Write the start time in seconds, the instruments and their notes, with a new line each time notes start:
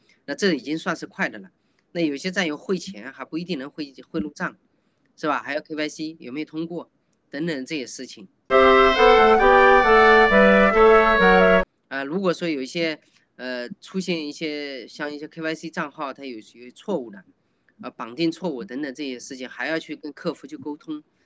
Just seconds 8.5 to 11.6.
8.50 bassoon C4, clarinet G4, oboe C5, flute E5
8.95 bassoon B3, clarinet A4, flute F#5
9.17 bassoon A3
9.38 bassoon B3, clarinet G4, oboe D5, flute G5
9.83 bassoon A3, clarinet A4, flute F#5
10.30 bassoon G3, clarinet B4, flute E5
10.71 bassoon A3, clarinet A4, oboe C#5
11.17 bassoon F#3, clarinet A#4, flute F#5
11.39 flute E5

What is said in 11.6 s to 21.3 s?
啊？如果说有一些 呃出现一些像一些 KYC 账号它有有错误的 啊，绑定错误等等这些事情，还要去跟客服去沟通，